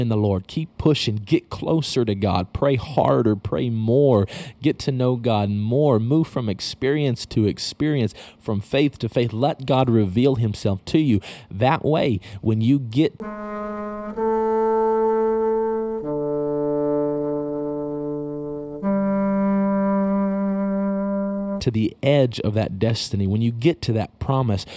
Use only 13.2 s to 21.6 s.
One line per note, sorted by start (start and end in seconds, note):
13.20 14.14 G#3
14.15 16.02 A3
16.02 18.81 D3
18.81 21.60 G3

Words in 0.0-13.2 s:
in the Lord. Keep pushing. Get closer to God. Pray harder. Pray more. Get to know God more. Move from experience to experience, from faith to faith. Let God reveal Himself to you. That way, when you get